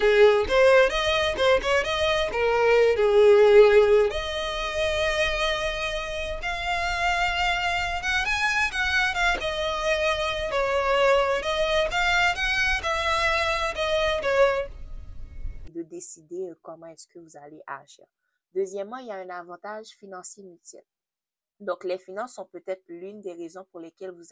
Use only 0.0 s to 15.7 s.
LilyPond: \new Staff \with { instrumentName = "violin" } { \time 4/4 \tempo 4 = 131 gis'4 c''4 dis''4 c''8 cis''8 | dis''4 ais'4. gis'4.~ | gis'4 dis''2.~ | dis''2 f''2~ |
f''4. fis''8 gis''4 fis''4 | f''8 dis''2~ dis''8 cis''4~ | cis''4 dis''4 f''4 fis''4 | e''2 dis''4 cis''4 | }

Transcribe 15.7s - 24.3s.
de décider euh, comment est-ce que vous allez agir. Deuxièmement, il y a un avantage financier mutuel. Donc, les finances sont peut-être l'une des raisons pour lesquelles vous